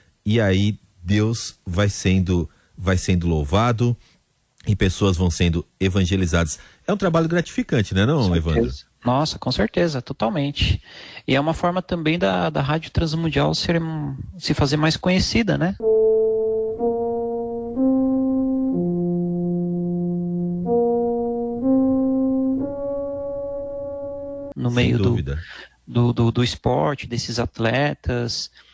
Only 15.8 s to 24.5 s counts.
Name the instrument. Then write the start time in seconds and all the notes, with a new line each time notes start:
tuba
15.80 A3
16.78 A#3
17.75 C4
18.72 F3
20.65 A#3
21.61 C4
22.59 C#4